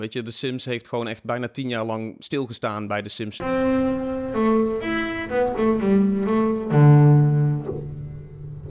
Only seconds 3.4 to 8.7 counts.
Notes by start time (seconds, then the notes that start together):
3.40 C4
4.34 A3
4.81 E4
5.29 B3
5.57 A3
5.80 G3
6.26 A3
6.71 D3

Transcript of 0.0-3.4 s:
Weet je, de Sims heeft gewoon echt bijna tien jaar lang stilgestaan bij de Sims